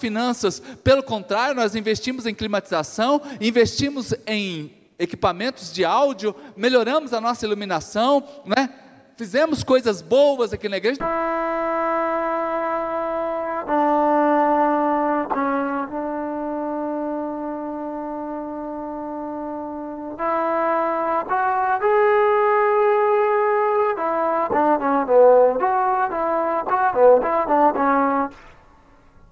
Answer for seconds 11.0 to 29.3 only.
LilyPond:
\new Staff \with { instrumentName = "trombone" } { \time 4/4 \tempo 4 = 111 e'1~ | e'4 d'2. | cis'4 d'2.~ | d'1~ |
d'4 e'2 fis'4 | gis'1 | e'4 d'8 cis'8 b4 fis'4 | e'4 fis'8 b8 e'8 d'8 cis'4 | }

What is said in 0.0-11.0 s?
finanças, pelo contrário, nós investimos em climatização, investimos em equipamentos de áudio, melhoramos a nossa iluminação, né? fizemos coisas boas aqui na igreja